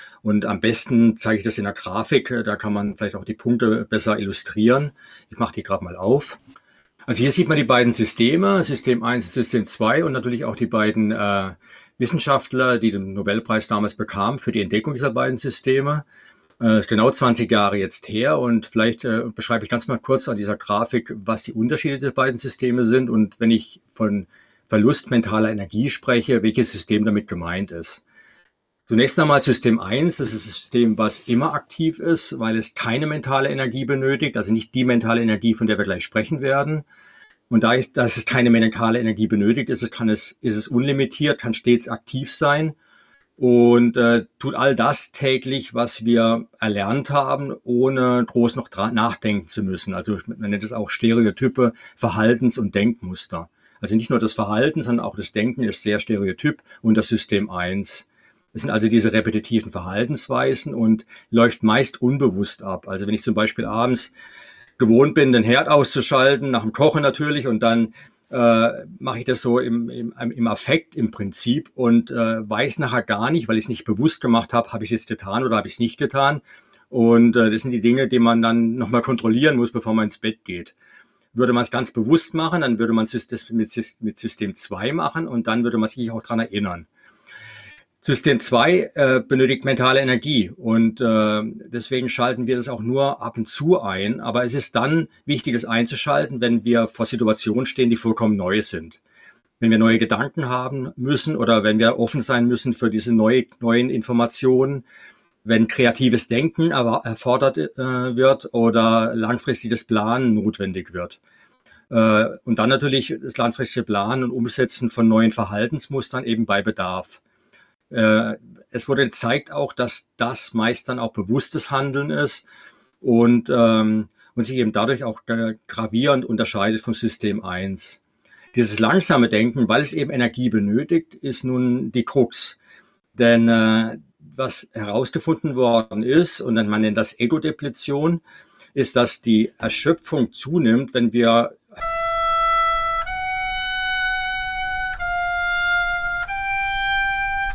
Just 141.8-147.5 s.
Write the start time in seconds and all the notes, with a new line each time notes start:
141.80 E5
143.05 F#5
144.99 F5
146.28 G5